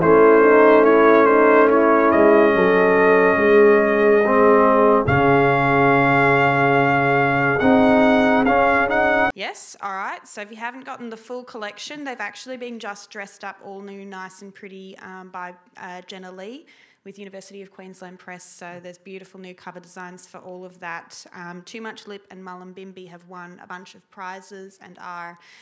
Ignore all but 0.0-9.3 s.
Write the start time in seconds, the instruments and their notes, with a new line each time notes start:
0.00 tuba A3, trombone C#4, horn E4, trumpet C5
0.42 horn D#4
0.83 horn E4, trumpet C#5
1.26 horn D#4, trumpet C5
1.68 horn E4, trumpet C#5
2.11 tuba G#3, trumpet D#5
2.55 tuba F#3, horn A4
3.36 tuba G#3, horn G#4
4.25 trombone C4
5.05 tuba C#3, trombone C#4, trumpet F5
7.59 tuba C4, trombone D#4, trumpet F#5
8.45 tuba C#4, trombone C#4, trumpet F5
8.88 trombone D#4, trumpet F#5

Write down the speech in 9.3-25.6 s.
Yes. All right. So if you haven't gotten the full collection, they've actually been just dressed up all new, nice and pretty um, by uh, Jenna Lee with University of Queensland Press. So there's beautiful new cover designs for all of that. Um, Too Much Lip and Mullumbimby have won a bunch of prizes and are